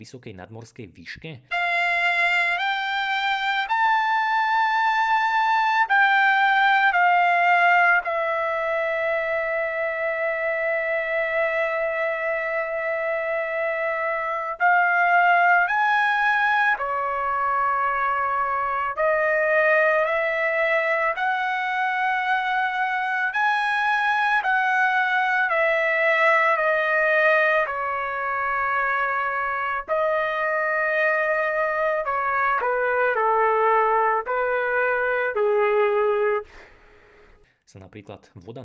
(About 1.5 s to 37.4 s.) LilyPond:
\new Staff \with { instrumentName = "trumpet" } { \time 4/4 \tempo 4 = 55 f''4 g''4 a''2 | g''4 f''4 e''2~ | e''1 | f''4 gis''4 cis''2 |
dis''4 e''4 fis''2 | gis''4 fis''4 e''4 dis''4 | cis''2 dis''2 | cis''8 b'8 a'4 b'4 gis'4 | }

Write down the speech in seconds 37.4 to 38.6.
sa napríklad voda